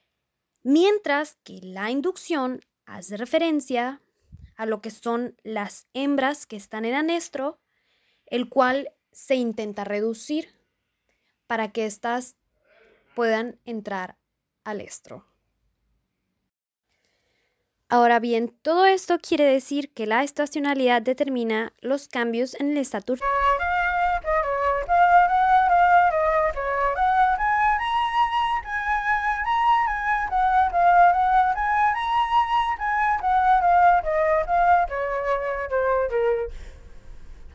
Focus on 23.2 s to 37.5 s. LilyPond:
\new Staff \with { instrumentName = "flute" } { \time 4/4 \tempo 4 = 144 cis''4 f''4. dis''8 cis''4 | f''4 fis''4 f''4 dis''4 | cis''4 fis''4 gis''4 ais''4~ | ais''4 gis''2 ais''4 |
gis''4 fis''4 f''4 fis''4 | gis''4 ais''2 gis''4 | fis''4 f''4 dis''4 f''4 | cis''2 c''4 ais'4 | }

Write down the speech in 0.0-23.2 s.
Mientras que la inducción hace referencia a lo que son las hembras que están en anestro, el cual se intenta reducir para que éstas puedan entrar al estro. Ahora bien, todo esto quiere decir que la estacionalidad determina los cambios en el estatus